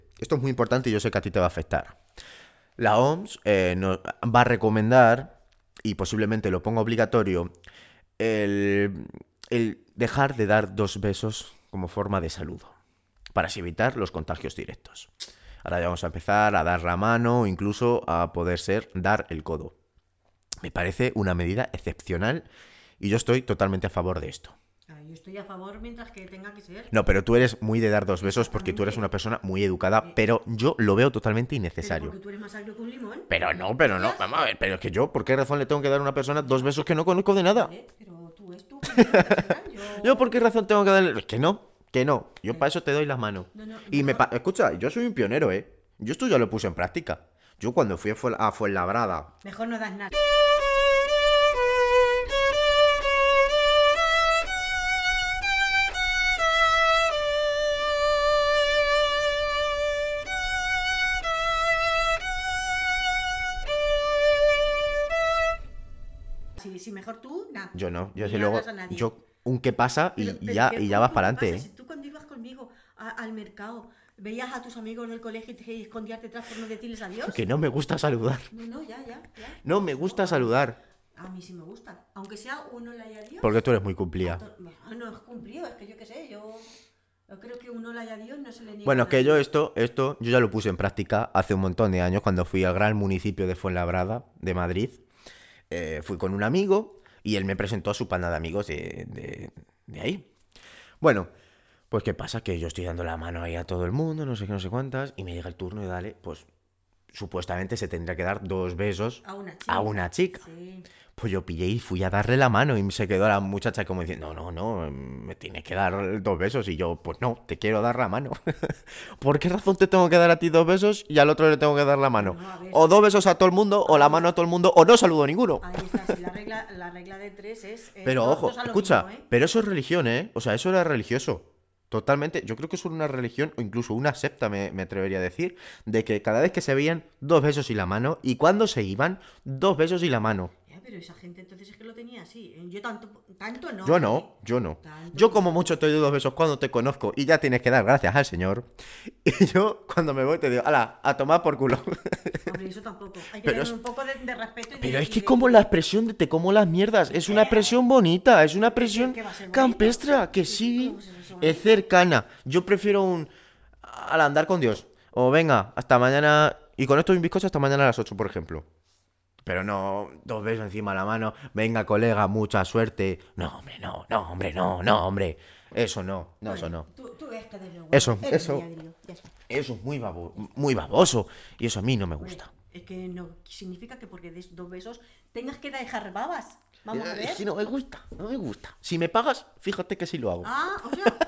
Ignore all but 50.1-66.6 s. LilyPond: \new Staff \with { instrumentName = "violin" } { \time 4/4 \tempo 4 = 124 d''4 cis''4 d''4 b'4~ | b'8 cis''8 d''4 cis''4 d''4 | e''4 fis''2 g''4 | fis''4 e''4. d''4.~ |
d''1~ | d''4 fis''2 e''4~ | e''4 fis''2. | d''2. e''4 | }